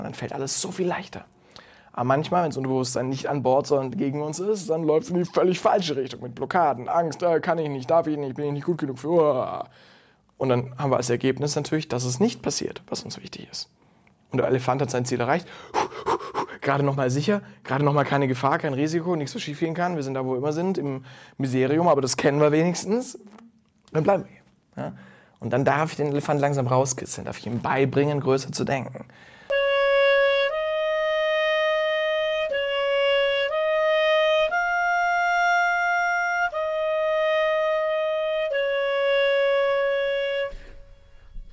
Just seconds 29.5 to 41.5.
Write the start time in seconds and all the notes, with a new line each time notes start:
29.50 C#5
30.50 D#5
32.50 C#5
33.50 D#5
34.50 F5
36.51 D#5
38.50 C#5